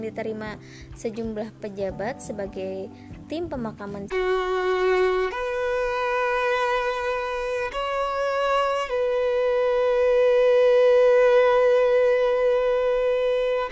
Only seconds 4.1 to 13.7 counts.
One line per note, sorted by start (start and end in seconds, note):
4.11 5.31 F#4
5.31 7.71 B4
7.72 8.89 C#5
8.89 13.69 B4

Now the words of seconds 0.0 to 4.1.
diterima sejumlah pejabat sebagai tim pemakaman